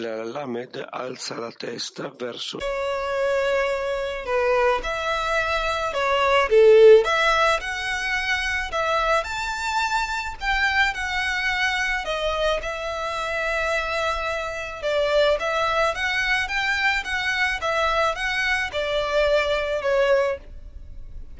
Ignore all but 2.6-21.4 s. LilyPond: \new Staff \with { instrumentName = "violin" } { \time 4/4 \tempo 4 = 108 cis''2. b'4 | e''2 cis''4 a'4 | e''4 fis''2 e''4 | a''2 g''4 fis''4~ |
fis''4 dis''4 e''2~ | e''2 d''4 e''4 | fis''4 g''4 fis''4 e''4 | fis''4 d''2 cis''4 | }